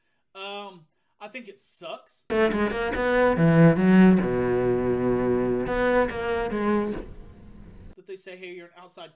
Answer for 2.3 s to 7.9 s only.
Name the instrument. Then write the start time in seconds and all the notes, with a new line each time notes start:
cello
2.30 A3
2.52 G#3
2.71 A#3
2.95 B3
3.36 E3
3.76 F#3
4.22 B2
5.67 B3
6.10 A#3
6.50 G#3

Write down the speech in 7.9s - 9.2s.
that they say, hey, you're an outside